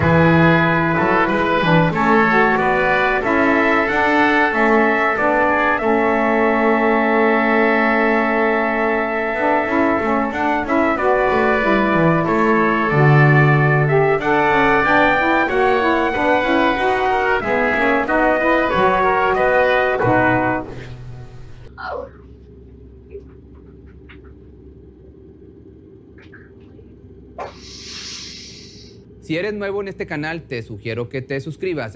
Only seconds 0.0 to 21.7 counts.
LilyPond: <<
  \new Staff \with { instrumentName = "trumpet" } { \time 4/4 \tempo 4 = 93 b'2. cis''4 | d''4 e''4 fis''4 e''4 | d''4 e''2.~ | e''1 |
fis''8 e''8 d''2 cis''4 | d''4. e''8 fis''4 g''4 | fis''2. e''4 | dis''4 cis''4 dis''4 b'4 | }
  \new Staff \with { instrumentName = "oboe" } { \time 4/4 gis'4. a'8 b'4 a'4 | b'4 a'2.~ | a'8 gis'8 a'2.~ | a'1~ |
a'4 b'2 a'4~ | a'2 d''2 | cis''4 b'4. ais'8 gis'4 | fis'8 b'4 ais'8 b'4 fis'4 | }
  \new Staff \with { instrumentName = "saxophone" } { \time 4/4 e'2~ e'8 d'8 cis'8 fis'8~ | fis'4 e'4 d'4 cis'4 | d'4 cis'2.~ | cis'2~ cis'8 d'8 e'8 cis'8 |
d'8 e'8 fis'4 e'2 | fis'4. g'8 a'4 d'8 e'8 | fis'8 e'8 d'8 e'8 fis'4 b8 cis'8 | dis'8 e'8 fis'2 dis'4 | }
  \new Staff \with { instrumentName = "double bass" } { \time 4/4 e4. fis8 gis8 e8 a4 | b4 cis'4 d'4 a4 | b4 a2.~ | a2~ a8 b8 cis'8 a8 |
d'8 cis'8 b8 a8 g8 e8 a4 | d2 d'8 cis'8 b4 | ais4 b8 cis'8 dis'4 gis8 ais8 | b4 fis4 b4 b,4 | }
>>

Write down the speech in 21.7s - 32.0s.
Oh. Si eres nuevo en este canal, te sugiero que te suscribas.